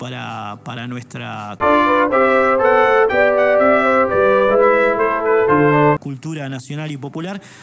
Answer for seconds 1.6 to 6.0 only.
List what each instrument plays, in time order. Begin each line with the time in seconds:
1.60 tuba D4, trombone F4, horn A4, trumpet D5
1.86 horn B4
2.09 tuba C4, trombone G4, horn C5, trumpet E5
2.58 tuba B3, trombone A4, trumpet F#5
2.84 tuba A3
3.08 tuba B3, trombone G4, horn D5, trumpet G5
3.36 trumpet F#5
3.59 tuba C4, trumpet E5
3.83 horn C5
4.08 tuba G3, horn B4, trumpet D5
4.48 tuba G#3, trombone E4
4.60 trumpet E5
4.95 tuba A3, horn A4, trumpet C5
5.24 trumpet B4
5.47 tuba D3, trombone F4, trumpet C5
5.72 trombone D4